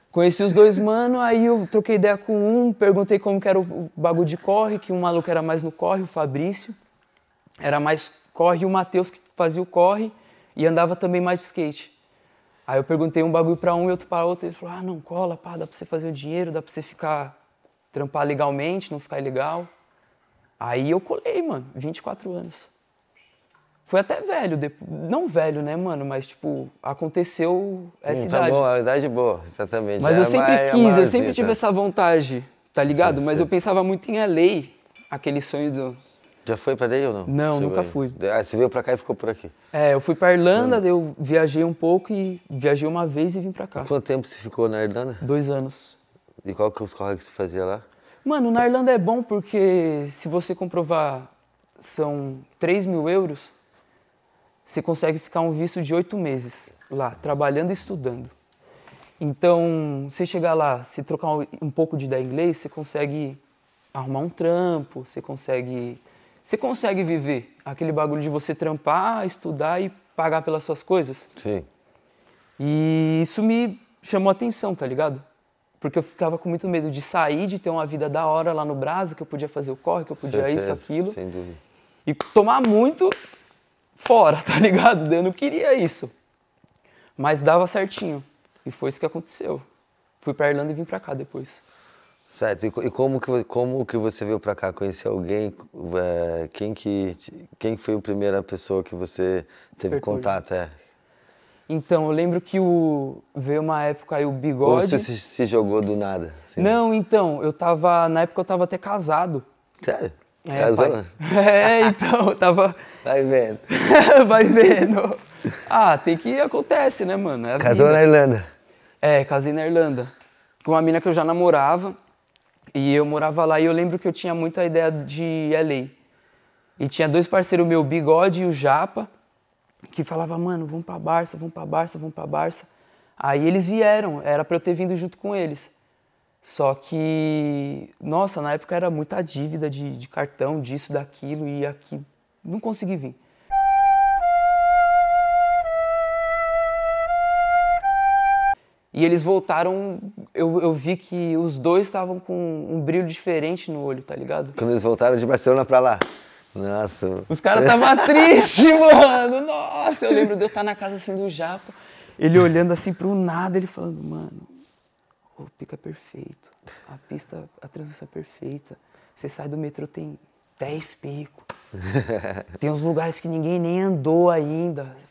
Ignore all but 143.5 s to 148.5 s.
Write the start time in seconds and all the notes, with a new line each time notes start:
143.50 G5
144.20 F5
145.63 E5
147.07 F5
147.82 G5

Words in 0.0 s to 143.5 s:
Conheci os dois manos, aí eu troquei ideia com um, perguntei como que era o bagulho de corre, que um maluco era mais no corre, o Fabrício. Era mais corre e o Matheus que fazia o corre e andava também mais de skate. Aí eu perguntei um bagulho pra um e outro pra outro, ele falou, ah, não, cola, pá, dá pra você fazer o dinheiro, dá pra você ficar, trampar legalmente, não ficar ilegal. Aí eu colei, mano, 24 anos. Foi até velho, não velho, né, mano? Mas, tipo, aconteceu essa hum, idade. Tá bom, a idade boa, exatamente. Mas Já eu é sempre é quis, eu sempre tive essa vontade, tá ligado? Sim, Mas sim. eu pensava muito em LA, aquele sonho do... Já foi pra LA ou não? Não, nunca fui. Ah, você veio pra cá e ficou por aqui? É, eu fui pra Irlanda, eu viajei um pouco e viajei uma vez e vim pra cá. Quanto tempo você ficou na Irlanda? Dois anos. E qual que é os correios que você fazia lá? Mano, na Irlanda é bom porque se você comprovar, são 3 mil euros você consegue ficar um visto de oito meses lá, trabalhando e estudando. Então, você chegar lá, se trocar um pouco de ideia inglês, você consegue arrumar um trampo, você consegue, você consegue viver aquele bagulho de você trampar, estudar e pagar pelas suas coisas. Sim. E isso me chamou a atenção, tá ligado? Porque eu ficava com muito medo de sair, de ter uma vida da hora lá no Brasil, que eu podia fazer o corre, que eu podia Certeza, isso, aquilo. Sem dúvida. E tomar muito fora, tá ligado? Eu não queria isso. Mas dava certinho. E foi isso que aconteceu. Fui pra Irlanda e vim pra cá depois. Certo. E como que, como que você veio pra cá? Conhecer alguém? É, quem, que, quem foi a primeira pessoa que você teve Despertou. contato? É? Então, eu lembro que o, veio uma época aí o bigode. Ou você se, se jogou do nada? Assim? Não, então, eu tava. Na época eu tava até casado. Sério? É, Casou? É, então, tava. Vai vendo. Vai vendo. Ah, tem que acontece, né, mano? É Casou vida. na Irlanda. É, casei na Irlanda. Com uma mina que eu já namorava. E eu morava lá e eu lembro que eu tinha muito a ideia de LA. E tinha dois parceiros meu, o Bigode e o Japa, que falava, mano, vamos pra Barça, vamos pra Barça, vamos pra Barça. Aí eles vieram, era pra eu ter vindo junto com eles. Só que, nossa, na época era muita dívida de, de cartão, disso, daquilo, e aqui não consegui vir.